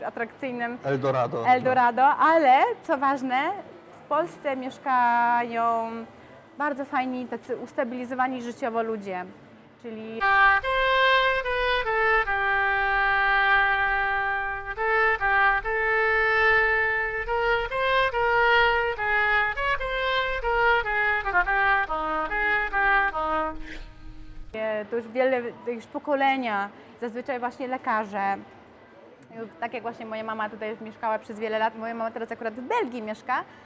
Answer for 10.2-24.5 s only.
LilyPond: \new Staff \with { instrumentName = "oboe" } { \time 4/4 \tempo 4 = 144 g'4 c''2 b'4 | a'4 g'2.~ | g'2. a'4 | g'4 a'2.~ |
a'4 ais'4 c''4 ais'4~ | ais'4 gis'4. cis''8 c''4~ | c''8 ais'4 gis'4 g'16 f'16 g'4 | dis'4 gis'4 g'4 dis'4 | }